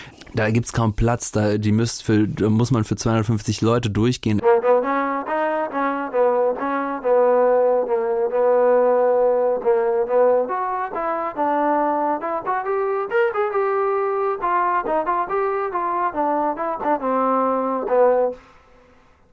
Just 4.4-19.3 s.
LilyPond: \new Staff \with { instrumentName = "trombone" } { \time 4/4 \tempo 4 = 138 ais8 b8 cis'4 dis'4 cis'4 | b4 cis'4 b2 | ais4 b2. | ais4 b4 fis'4 e'4 |
d'2 e'8 fis'8 g'4 | ais'8 gis'8 g'2 f'4 | dis'8 f'8 g'4 f'4 d'4 | e'8 d'8 c'2 b4 | }